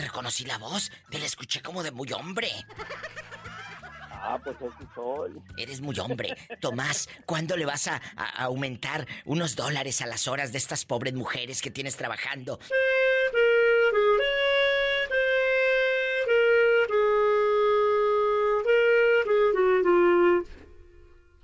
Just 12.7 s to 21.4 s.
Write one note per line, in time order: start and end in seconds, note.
12.70 13.29 C5
13.33 13.92 A#4
13.92 14.19 G#4
14.19 15.08 C#5
15.10 16.26 C5
16.26 16.86 A#4
16.89 18.64 G#4
18.64 19.24 A#4
19.25 19.53 G#4
19.53 19.83 F#4
19.83 20.42 F4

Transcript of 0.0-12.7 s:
reconocí la voz, te la escuché como de muy hombre. Ah, pues ese soy. Eres muy hombre. Tomás, ¿cuándo le vas a, a aumentar unos dólares a las horas de estas pobres mujeres que tienes trabajando